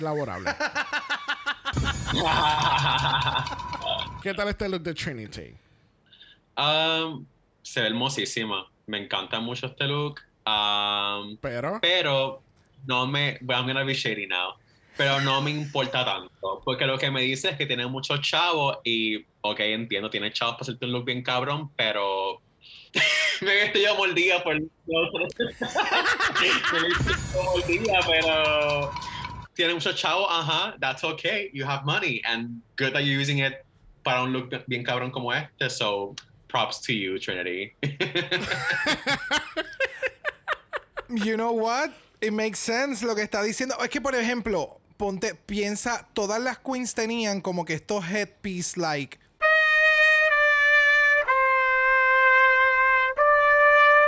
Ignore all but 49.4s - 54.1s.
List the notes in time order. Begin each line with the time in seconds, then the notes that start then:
49.41 D#5
50.29 D5
51.27 C5
53.17 D5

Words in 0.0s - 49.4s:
laborables. ¿Qué tal este look de Trinity? Um, se ve hermosísima. Me encanta mucho este look. Um, Pero, pero no me. I'm gonna be shady now. Pero no me importa tanto. Porque lo que me dice es que tiene muchos chavos y, ok, entiendo, tiene chavos para hacerte un look bien cabrón, pero me estoy yo mordida por yo mordida, pero tiene muchos chavos, ajá, that's okay, you have money and good that you're using it para un look bien cabrón como este, so props to you, Trinity. You know what? It makes sense lo que está diciendo. Es que, por ejemplo, ponte, piensa, todas las queens tenían como que estos headpiece, like,